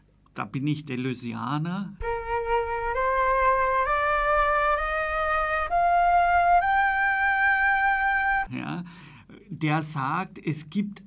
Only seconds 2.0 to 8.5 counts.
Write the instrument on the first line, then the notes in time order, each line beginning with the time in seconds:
flute
2.02 A#4
2.94 C5
3.85 D5
4.76 D#5
5.69 F5
6.60 G5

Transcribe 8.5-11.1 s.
ja, der sagt, es gibt